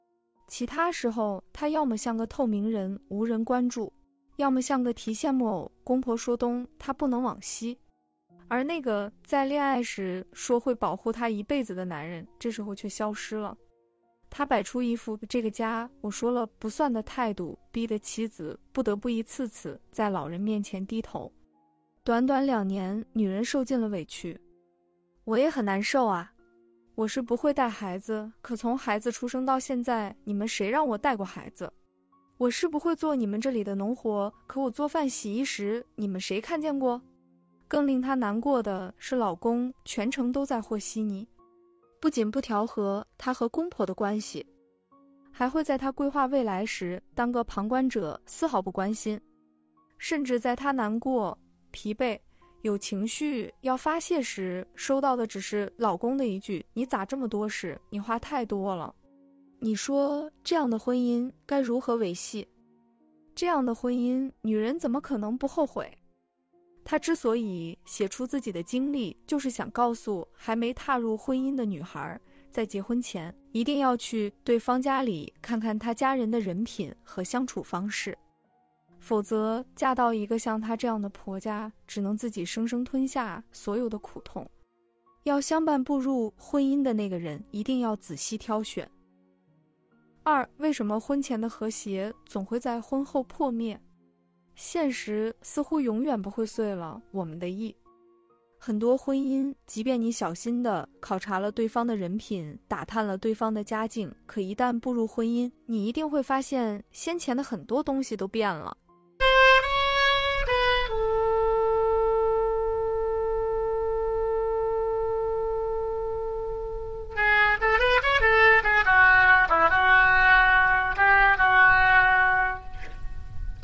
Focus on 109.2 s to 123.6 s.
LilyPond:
\new Staff \with { instrumentName = "oboe" } { \time 4/4 \tempo 4 = 143 c''4 cis''2 b'4 | a'1~ | a'1~ | a'1~ |
a'2. gis'4 | a'8 b'8 cis''8 a'4 gis'8 fis'4~ | fis'8 e'8 fis'2. | g'4 fis'2. | }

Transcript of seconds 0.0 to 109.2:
其他时候她要么像个透明人无人关注，要么像个提线木偶，公婆说东她不能往西，而那个在恋爱时说会保护她一辈子的男人，这时候却消失了。他摆出一副这个家我说了不算的态度，逼得妻子不得不一次次在老人面前低头。短短两年，女人受尽了委屈，我也很难受啊。我是不会带孩子，可从孩子出生到现在，你们谁让我带过孩子？我是不会做你们这里的农活，可我做饭洗衣时，你们谁看见过？更令她难过的是，老公全程都在和稀泥。不仅不调和她和公婆的关系，还会在她规划未来时当个旁观者，丝毫不关心。甚至在她难过、疲惫、有情绪要发泄时，收到的只是老公的一句：“你咋这么多事？你话太多了。”你说这样的婚姻该如何维系？这样的婚姻，女人怎么可能不后悔？他之所以写出自己的经历，就是想告诉还没踏入婚姻的女孩，在结婚前一定要去对方家里看看他家人的人品和相处方式，否则嫁到一个像她这样的婆家，只能自己生生吞下所有的苦痛。要相伴步入婚姻的那个人，一定要仔细挑选。二，为什么婚前的和谐总会在婚后破灭？现实似乎永远不会遂了我们的意。很多婚姻，即便你小心的考察了对方的人品，打探了对方的家境，可一旦步入婚姻，你一定会发现先前的很多东西都变了。